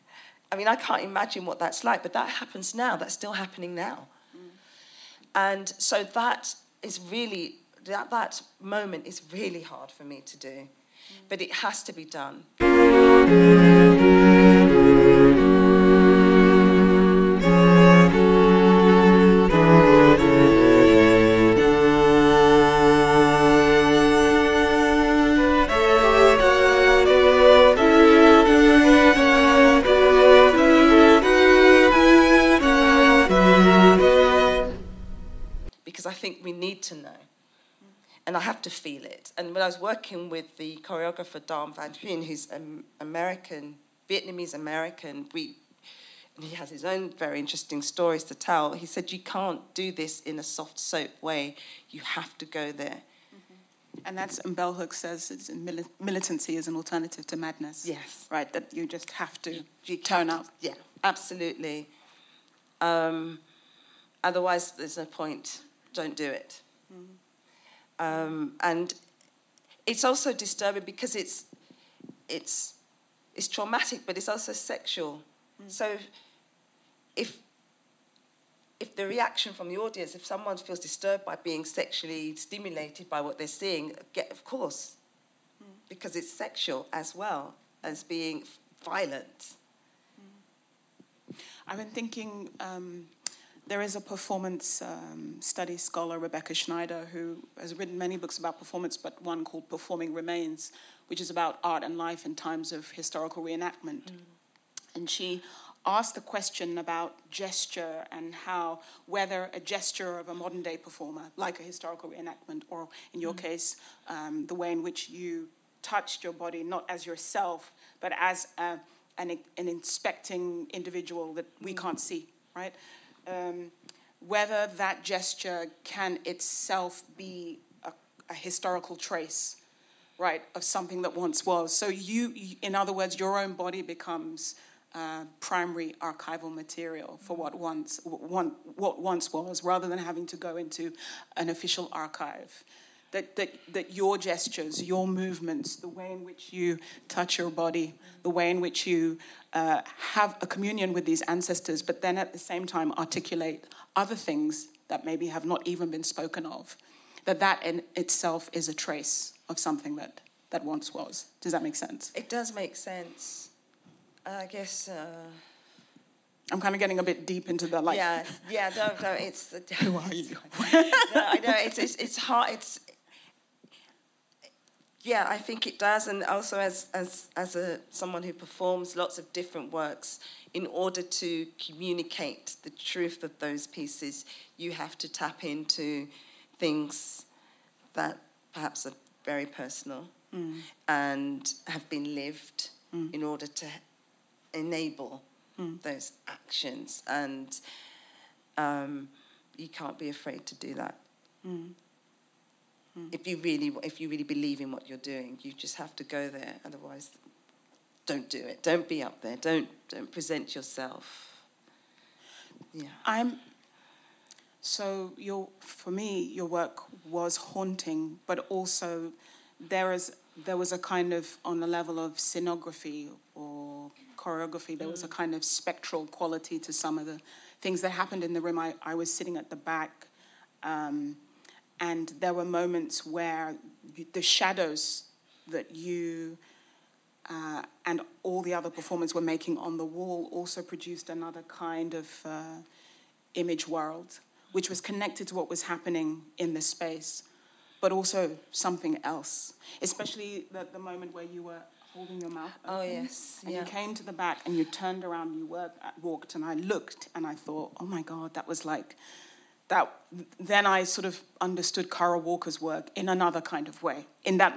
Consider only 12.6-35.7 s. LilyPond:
<<
  \new Staff \with { instrumentName = "violin" } { \time 4/4 \tempo 4 = 87 f'8 fis'8 gis'4 ais'4 gis'4 | fis'2. cis''4 | a'2 b'4 cis''4~ | cis''4 fis''2.~ |
fis''2. e''4 | fis''4 d''4 e''4 fis''4~ | fis''4 d''4 e''4 fis''4 | gis''4 fis''4 e''4 dis''4 | }
  \new Staff \with { instrumentName = "violin" } { \time 4/4 cis'1~ | cis'2. gis'4 | fis'2 gis'4 a'4~ | a'1~ |
a'2~ a'8 b'8 cis''4~ | cis''4 b'4 a'4. b'8 | cis''4 b'4. a'8 b'4~ | b'4 cis''4 b'8 ais'8 b'4 | }
  \new Staff \with { instrumentName = "viola" } { \time 4/4 ais4 gis4 fis4 f4 | ais2. cis'4~ | cis'2 d'4 e'4~ | e'4 d'2.~ |
d'2. a'8 g'8 | fis'2 e'4 d'4 | cis'4 fis'4 e'4 fis'4 | e'4 cis'4 fis'2 | }
  \new Staff \with { instrumentName = "cello" } { \time 4/4 ais4 f4 fis4 cis4 | fis2. f4 | fis2 e8 d8 cis8 b,8 | a,4 d2.~ |
d4 d'2 a4 | ais4 b4 cis'4 d'4 | ais4 b4 cis'4 dis'4 | e'4 ais4 fis4 b4 | }
>>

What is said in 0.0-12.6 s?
I mean, I can't imagine what that's like, but that happens now. That's still happening now. And so that is really, that, that moment is really hard for me to do. But it has to be done